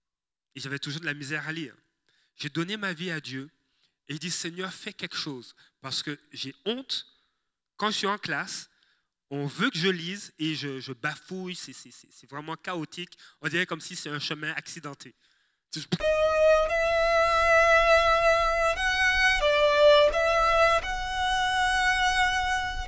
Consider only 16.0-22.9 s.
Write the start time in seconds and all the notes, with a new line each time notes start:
16.00 D#5
16.69 E5
18.76 F#5
19.40 D5
20.12 E5
20.82 F#5